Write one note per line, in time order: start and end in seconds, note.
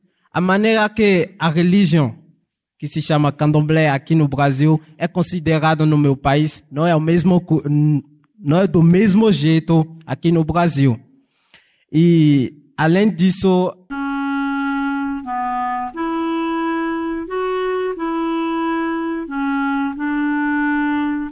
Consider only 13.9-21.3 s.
13.90 15.24 C#4
15.24 15.91 B3
15.94 17.27 E4
17.27 17.94 F#4
17.96 19.27 E4
19.27 19.94 C#4
19.95 21.30 D4